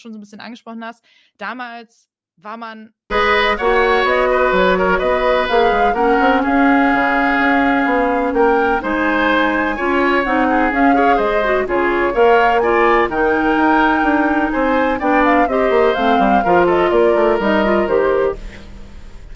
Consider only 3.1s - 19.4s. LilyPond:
<<
  \new Staff \with { instrumentName = "flute" } { \time 4/4 \tempo 4 = 126 dis''4 fis''4 dis''4 cis''4 | dis''4 f''4 fis''4 f''4~ | f''2. g''4 | gis''2. fis''4 |
f''4 dis''4 cis''4 f''4 | gis''4 g''2. | gis''4 g''8 f''8 dis''4 f''4~ | f''8 dis''8 d''4 dis''4 c''4 | }
  \new Staff \with { instrumentName = "oboe" } { \time 4/4 b'4 cis''4. b'4 ais'8 | b'2 ais'4 gis'4~ | gis'2. ais'4 | c''2 cis''4. gis'8~ |
gis'8 cis''8 c''4 gis'4 cis''4 | d''4 ais'2. | c''4 d''4 c''2 | ais'8 a'8 ais'2. | }
  \new Staff \with { instrumentName = "clarinet" } { \time 4/4 gis'4 fis'2.~ | fis'4 gis'4 cis'2~ | cis'1 | dis'2 f'4 dis'4 |
cis'8 gis'4 fis'8 f'4 ais'4 | f'4 dis'2.~ | dis'4 d'4 g'4 c'4 | f'2 dis'8 f'8 g'4 | }
  \new Staff \with { instrumentName = "bassoon" } { \time 4/4 gis4 ais4 b4 fis4 | b4 ais8 gis8 ais8 c'8 cis'4 | cis4 cis'4 b4 ais4 | gis2 cis'4 c'4 |
cis'4 gis4 cis4 ais4~ | ais4 dis4 dis'4 d'4 | c'4 b4 c'8 ais8 a8 g8 | f4 ais8 a8 g4 dis4 | }
>>